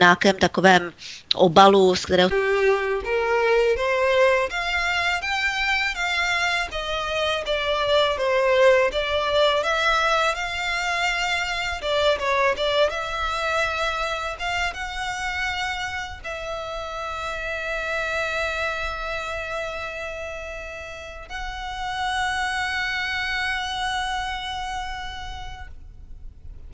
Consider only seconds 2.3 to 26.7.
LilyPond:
\new Staff \with { instrumentName = "violin" } { \time 4/4 \tempo 4 = 82 g'4 ais'4 c''4 f''4 | g''4 f''4 dis''4 d''4 | c''4 d''4 e''4 f''4~ | f''4 d''8 cis''8 d''8 e''4.~ |
e''8 f''8 fis''2 e''4~ | e''1~ | e''2 fis''2~ | fis''1 | }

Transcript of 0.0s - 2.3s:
nějakém takovém obalu, z kterého